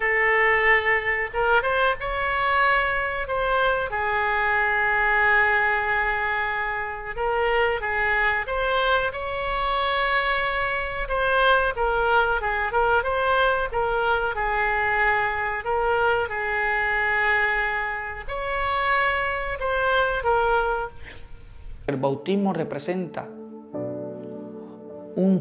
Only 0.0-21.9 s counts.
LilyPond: \new Staff \with { instrumentName = "oboe" } { \time 4/4 \tempo 4 = 92 a'2 ais'8 c''8 cis''4~ | cis''4 c''4 gis'2~ | gis'2. ais'4 | gis'4 c''4 cis''2~ |
cis''4 c''4 ais'4 gis'8 ais'8 | c''4 ais'4 gis'2 | ais'4 gis'2. | cis''2 c''4 ais'4 | }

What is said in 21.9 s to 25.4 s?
el bautismo representa un